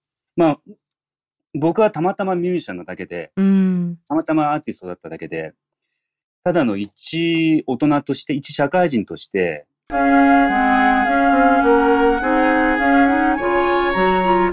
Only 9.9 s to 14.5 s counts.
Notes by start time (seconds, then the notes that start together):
9.90 C#4 G#4 F5
10.47 G#3 C4 F#5
11.05 C#4 F5
11.31 C4
11.61 A#3 A#4 F#5
12.21 C4 D#4 G#4
12.78 C#4 F5
13.05 D#4 F#5
13.33 C#5 G#5
13.39 C#3 F4
13.93 F#3 F#4 A#5
14.24 F4